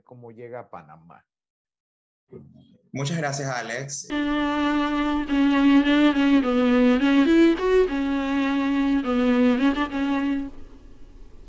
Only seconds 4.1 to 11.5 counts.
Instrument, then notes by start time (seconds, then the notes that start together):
viola
4.10 D4
5.29 C#4
5.84 D4
6.13 C#4
6.42 B3
7.00 C#4
7.25 E4
7.58 F#4
7.88 C#4
9.04 B3
9.59 C#4
9.75 D4
9.90 C#4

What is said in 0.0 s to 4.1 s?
cómo llega a Panamá. Muchas gracias, Alex.